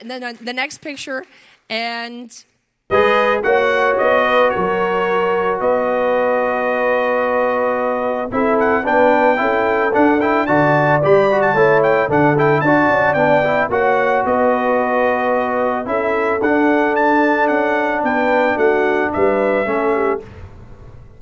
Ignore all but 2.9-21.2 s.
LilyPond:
<<
  \new Staff \with { instrumentName = "trumpet" } { \time 4/4 \tempo 4 = 111 dis''4 fis''4 dis''4 cis''4~ | cis''4 dis''2.~ | dis''2 e''8 fis''8 g''4~ | g''4 fis''8 g''8 a''4 b''8. a''16~ |
a''8 g''8 fis''8 g''8 a''4 g''4 | fis''4 dis''2. | e''4 fis''4 a''4 fis''4 | g''4 fis''4 e''2 | }
  \new Staff \with { instrumentName = "horn" } { \time 4/4 b'4 cis''4. b'8 ais'4~ | ais'4 b'2.~ | b'2 a'4 b'4 | a'2 d''2 |
cis''4 a'4 d''2 | cis''4 b'2. | a'1 | b'4 fis'4 b'4 a'8 g'8 | }
  \new Staff \with { instrumentName = "trombone" } { \time 4/4 gis'4 fis'2.~ | fis'1~ | fis'2 e'4 d'4 | e'4 d'8 e'8 fis'4 g'8 fis'8 |
e'4 d'8 e'8 fis'4 d'8 e'8 | fis'1 | e'4 d'2.~ | d'2. cis'4 | }
  \new Staff \with { instrumentName = "tuba" } { \time 4/4 gis4 ais4 b4 fis4~ | fis4 b2.~ | b2 c'4 b4 | cis'4 d'4 d4 g4 |
a4 d4 d'8 cis'8 b4 | ais4 b2. | cis'4 d'2 cis'4 | b4 a4 g4 a4 | }
>>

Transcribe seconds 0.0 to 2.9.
And then uh, the next picture, and